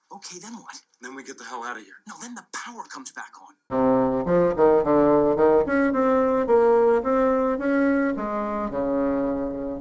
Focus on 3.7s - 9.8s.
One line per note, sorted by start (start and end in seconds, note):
3.70 4.24 C3
4.25 4.53 F3
4.56 4.83 D#3
4.83 5.36 D3
5.36 5.63 D#3
5.65 5.92 C#4
5.92 6.46 C4
6.46 7.02 A#3
7.02 7.58 C4
7.58 8.13 C#4
8.16 8.70 G#3
8.70 9.80 C#3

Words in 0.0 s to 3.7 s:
Okay, then what? Then we get the hell out of here. No, then the power comes back on.